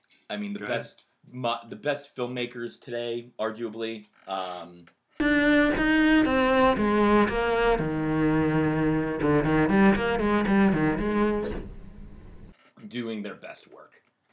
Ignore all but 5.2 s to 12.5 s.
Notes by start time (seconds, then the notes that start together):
5.20 D4
5.76 D#4
6.25 C4
6.76 G#3
7.28 A#3
7.79 D#3
9.21 D3
9.44 D#3
9.69 G3
9.95 A#3
10.19 G#3
10.47 G3
10.72 D#3
10.99 G#3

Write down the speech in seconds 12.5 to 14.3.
doing their best work.